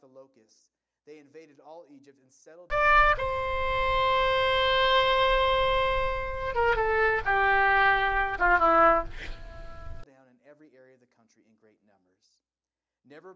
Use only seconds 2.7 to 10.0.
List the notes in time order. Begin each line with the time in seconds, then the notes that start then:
2.70 D5
3.17 C5
6.54 A#4
6.76 A4
7.25 G4
8.38 F4
8.59 E4